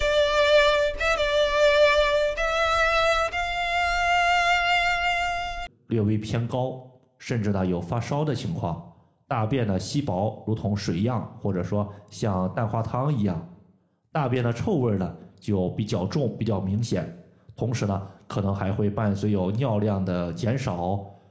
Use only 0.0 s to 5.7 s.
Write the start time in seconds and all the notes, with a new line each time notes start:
0.00 D5
0.99 E5
1.17 D5
2.36 E5
3.32 F5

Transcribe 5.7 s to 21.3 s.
略微偏高，甚至呢有发烧的情况，大便呢稀薄，如同水样，或者说像蛋花汤一样，大便的臭味呢就比较重，比较明显，同时呢可能还会伴随有尿量的减少，